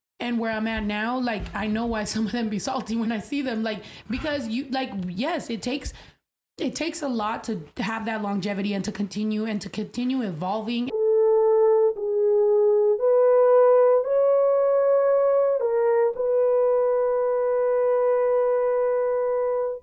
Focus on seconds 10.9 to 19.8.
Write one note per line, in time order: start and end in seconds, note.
10.90 11.95 A4
11.96 12.99 G#4
12.99 14.04 B4
14.04 15.60 C#5
15.60 16.13 A#4
16.15 19.83 B4